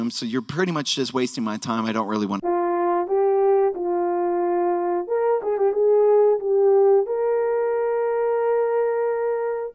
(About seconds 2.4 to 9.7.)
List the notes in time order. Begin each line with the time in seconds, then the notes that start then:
2.42 F4
3.07 G4
3.75 F4
5.07 A#4
5.42 G#4
5.57 G4
5.72 G#4
6.39 G4
7.06 A#4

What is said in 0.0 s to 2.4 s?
them. So you're pretty much just wasting my time. I don't really want